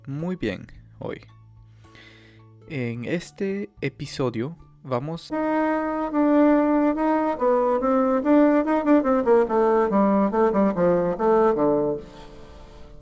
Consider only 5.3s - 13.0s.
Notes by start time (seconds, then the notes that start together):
5.30 D#4
6.12 D4
6.95 D#4
7.38 B3
7.80 C4
8.23 D4
8.65 D#4
8.84 D4
9.02 C4
9.24 A#3
9.48 A3
9.89 G3
10.31 A3
10.52 G3
10.75 F3
11.17 A3
11.54 D3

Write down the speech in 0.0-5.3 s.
muy bien hoy. En este episodio vamos